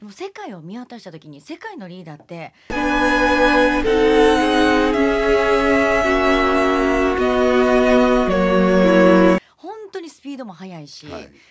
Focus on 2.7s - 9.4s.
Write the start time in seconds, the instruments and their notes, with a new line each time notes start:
2.70 cello B3, viola D4, violin G#5
2.76 violin B4
3.83 cello C4, viola D#4, violin A4 F#5
4.39 violin G#4
4.92 cello C#4, viola C#4, violin E5
6.04 cello A#3, violin F#4
7.17 cello B3, viola B3, violin D#5
8.26 cello F#3, viola A#3, violin C#5
8.82 violin E4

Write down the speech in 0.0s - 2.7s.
でも世界を見渡した時に世界のリーダーって